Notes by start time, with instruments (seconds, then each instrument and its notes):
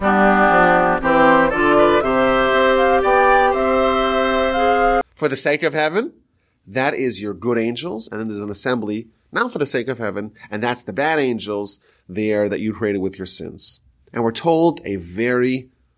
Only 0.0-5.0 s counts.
0.00 bassoon G3, clarinet B3, oboe D4, flute G4
0.49 bassoon F3
1.00 bassoon E3, clarinet C4, oboe G4, flute C5
1.49 bassoon D3, clarinet F4, oboe A4, flute D5
1.78 oboe B4
2.00 bassoon C3, clarinet G4, oboe C5, flute E5
2.51 bassoon C4
2.76 flute F5
3.02 bassoon B3, oboe D5, flute G5
3.50 bassoon C4, oboe C5, flute E5
4.52 clarinet G#4, flute F5